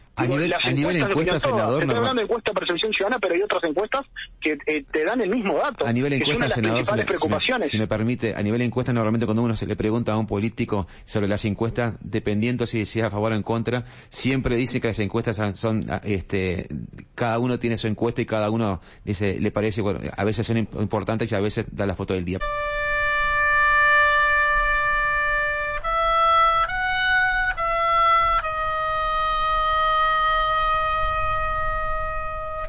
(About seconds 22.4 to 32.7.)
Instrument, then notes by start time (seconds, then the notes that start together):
oboe
22.40 D5
25.83 E5
26.67 F#5
27.56 E5
28.42 D#5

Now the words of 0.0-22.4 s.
A nivel, a nivel encuesta, senador... Estoy hablando de encuesta percepción ciudadana, pero hay otras encuestas que eh, te dan el mismo dato. A nivel encuesta, senador, si, preocupaciones. Si, me, permite, a nivel encuesta, normalmente cuando uno se le pregunta a un político sobre las encuestas, dependiendo si, es a favor o en contra, siempre dice que las encuestas son, este, cada uno tiene su encuesta y cada uno dice, le parece, bueno, a veces son importantes y a veces da la foto del día.